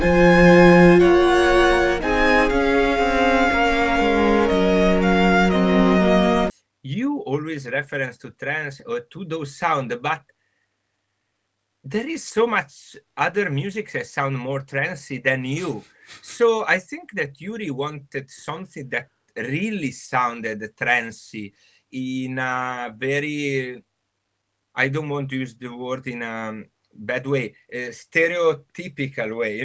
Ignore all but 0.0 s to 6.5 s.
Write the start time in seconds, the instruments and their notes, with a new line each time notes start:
0.00 cello F3, viola F4, violin C5 G#5
0.99 cello A#3, violin C#5 F#5
2.00 cello C4, viola D#4, violin G#4 G#5
2.49 cello C#4, viola C#4, violin F5
2.98 cello C4
3.51 cello A#3, violin A#4
3.99 cello G#3
4.48 cello F#3, violin D#5
5.02 violin F5
5.50 viola C4, violin D#5
6.00 viola A#3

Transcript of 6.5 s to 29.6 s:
you always reference to trans or to those sound but there is so much other music that sound more trancy than you. So I think that Yuri wanted something that really sounded trancy in a very I don't want to use the word in a bad way, a stereotypical way, you